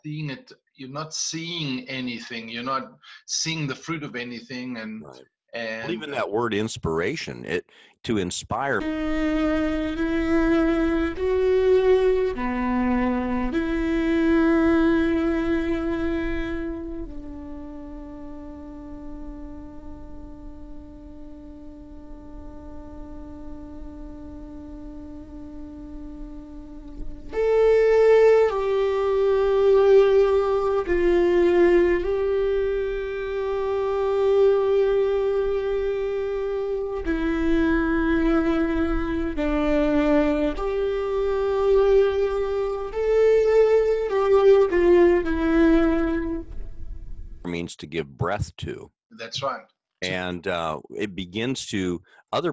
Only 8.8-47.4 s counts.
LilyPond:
\new Staff \with { instrumentName = "viola" } { \time 4/4 \tempo 4 = 51 dis'4 e'4 fis'4 b4 | e'2. d'4~ | d'1~ | d'2.~ d'8. a'16~ |
a'8. g'2 f'4 g'16~ | g'1 | e'2 d'4 g'4~ | g'4 a'4 g'8 f'8 e'4 | }